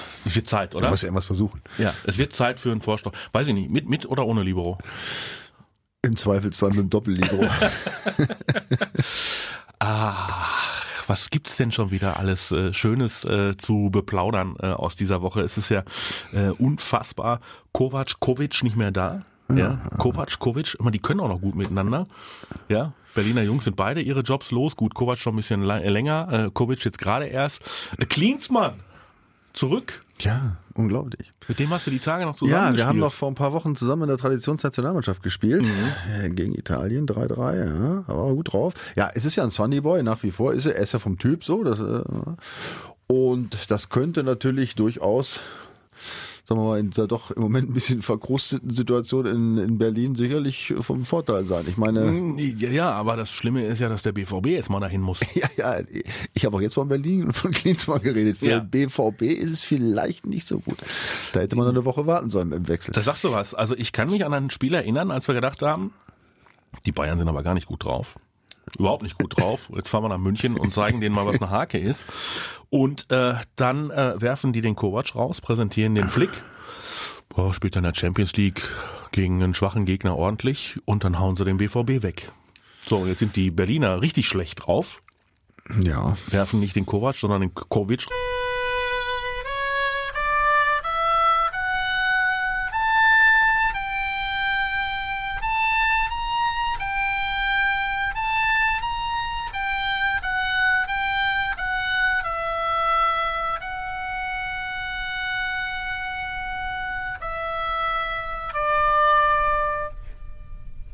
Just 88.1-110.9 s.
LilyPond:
\new Staff \with { instrumentName = "oboe" } { \time 4/4 \tempo 4 = 88 b'2 cis''4 d''4 | e''4 fis''4.~ fis''16 a''4~ a''16~ | a''16 g''2~ g''8 a''4 ais''16~ | ais''8. g''2 a''4 ais''16~ |
ais''8. g''4 fis''4 g''4 fis''16~ | fis''8. e''2 fis''4~ fis''16~ | fis''1 | e''2 d''2 | }